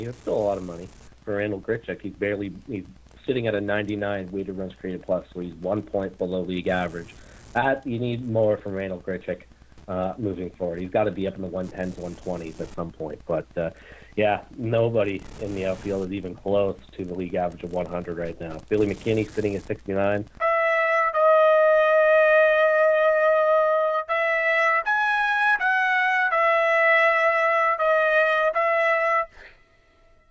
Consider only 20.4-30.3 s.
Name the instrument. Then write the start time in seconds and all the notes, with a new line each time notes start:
trumpet
20.40 E5
21.13 D#5
24.08 E5
24.84 G#5
25.59 F#5
26.31 E5
27.78 D#5
28.54 E5